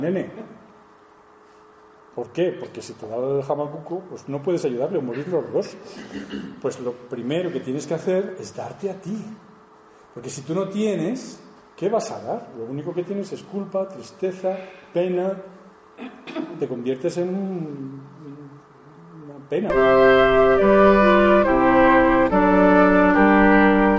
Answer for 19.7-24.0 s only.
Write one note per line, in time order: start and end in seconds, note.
19.70 20.58 C3
19.70 21.00 G4
19.70 20.56 C5
19.70 20.57 E5
20.57 21.46 G3
20.57 21.45 B4
20.57 21.43 D5
21.01 21.43 F4
21.43 22.30 C3
21.43 22.29 E4
21.43 22.30 G4
21.43 22.28 C5
22.30 23.15 F#3
22.30 23.99 D4
22.30 23.13 A4
22.30 23.14 D5
23.13 23.99 G3
23.13 23.99 G4
23.13 23.99 A#4